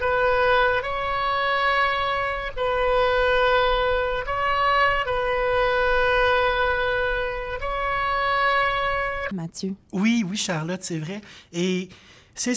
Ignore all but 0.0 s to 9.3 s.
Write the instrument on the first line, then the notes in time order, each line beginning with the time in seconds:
oboe
0.00 B4
0.82 C#5
2.56 B4
4.26 C#5
5.06 B4
7.60 C#5